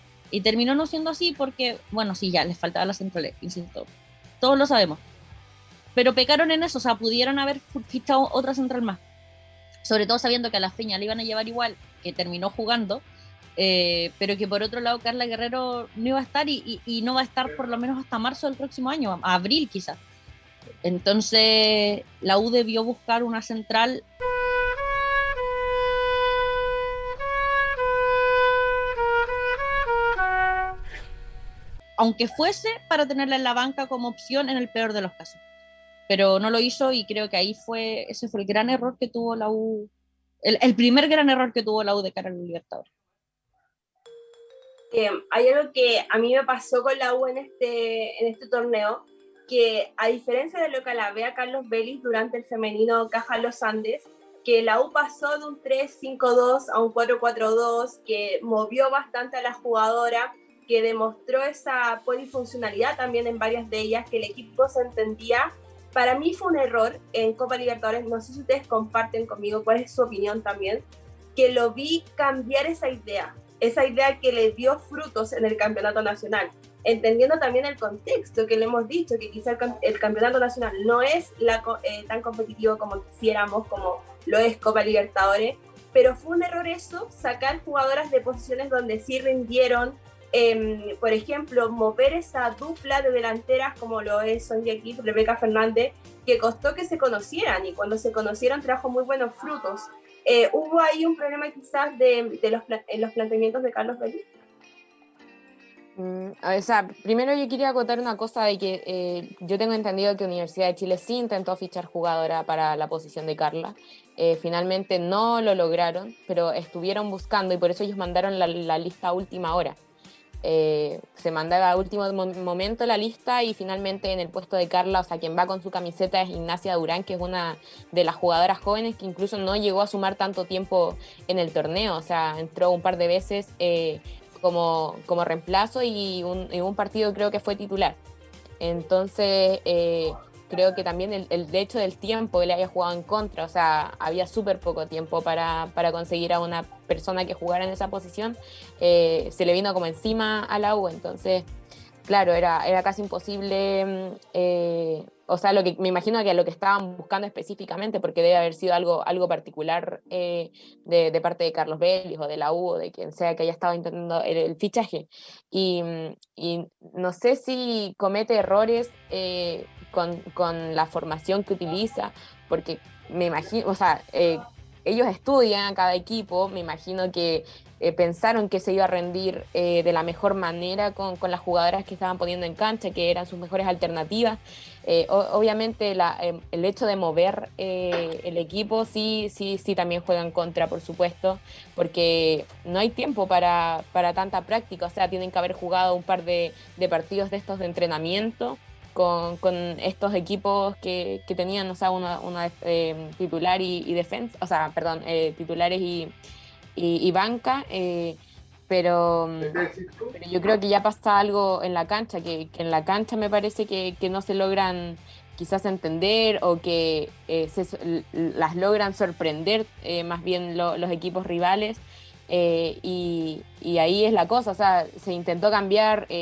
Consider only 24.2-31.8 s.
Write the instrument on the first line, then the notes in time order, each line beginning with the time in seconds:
oboe
24.20 B4
24.76 C#5
25.35 B4
27.19 C#5
27.77 B4
28.96 A#4
29.27 B4
29.57 C#5
29.86 A#4
30.16 F#4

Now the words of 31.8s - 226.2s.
aunque fuese para tenerla en la banca como opción en el peor de los casos. Pero no lo hizo y creo que ahí fue, ese fue el gran error que tuvo la U, el, primer gran error que tuvo la U de cara al Libertadores. Eh, hay algo que a mí me pasó con la U en este, en este torneo, que a diferencia de lo que la vea Carlos Vélez durante el femenino Caja Los Andes, que la U pasó de un 3-5-2 a un 4-4-2, que movió bastante a la jugadora, que demostró esa polifuncionalidad también en varias de ellas, que el equipo se entendía. Para mí fue un error en Copa Libertadores, no sé si ustedes comparten conmigo cuál es su opinión también, que lo vi cambiar esa idea, esa idea que le dio frutos en el campeonato nacional entendiendo también el contexto que le hemos dicho, que quizá el, campeonato nacional no es la, eh, tan competitivo como quisiéramos, como lo es Copa Libertadores, pero fue un error eso, sacar jugadoras de posiciones donde sí rindieron, em, por ejemplo, mover esa dupla de delanteras como lo es Sonia aquí, Rebeca Fernández, que costó que se conocieran y cuando se conocieron trajo muy buenos frutos. Eh, ¿Hubo ahí un problema quizás de, los, en los planteamientos de Carlos Belli? Mm, o sea, primero yo quería acotar una cosa de que eh, yo tengo entendido que Universidad de Chile sí intentó fichar jugadora para la posición de Carla. Eh, finalmente no lo lograron, pero estuvieron buscando y por eso ellos mandaron la, lista a última hora. Eh, se mandaba a último momento la lista y finalmente en el puesto de Carla, o sea, quien va con su camiseta es Ignacia Durán, que es una de las jugadoras jóvenes que incluso no llegó a sumar tanto tiempo en el torneo, o sea, entró un par de veces como, como reemplazo y un, un, partido creo que fue titular. Entonces, eh, creo que también el, el, hecho del tiempo que le haya jugado en contra, o sea, había súper poco tiempo para, para, conseguir a una persona que jugara en esa posición, eh, se le vino como encima a la U, entonces, claro, era, era casi imposible mm, eh, o sea, lo que me imagino que lo que estaban buscando específicamente, porque debe haber sido algo, algo particular eh, de, parte de Carlos Vélez o de la U o de quien sea que haya estado intentando el, fichaje. Y, no sé si comete errores con, la formación que utiliza, porque me imagino, o sea, eh, ellos estudian cada equipo, me imagino que eh, pensaron que se iba a rendir eh, de la mejor manera con, con, las jugadoras que estaban poniendo en cancha, que eran sus mejores alternativas. Eh, obviamente em, el hecho de mover el equipo sí, sí, sí también juega en contra, por supuesto, porque no hay tiempo para, para tanta práctica, o sea, tienen que haber jugado un par de, de partidos de estos de entrenamiento. Con, con, estos equipos que, que, tenían, o sea, una, una titular y, y defensa, o sea, perdón, titulares y, y, banca, eh, pero, pero, yo creo que ya pasa algo en la cancha, que, en la cancha me parece que, que, no se logran quizás entender o que eh, se, las logran sorprender eh, más bien los equipos rivales. y, y, ahí es la cosa, o sea, se intentó cambiar,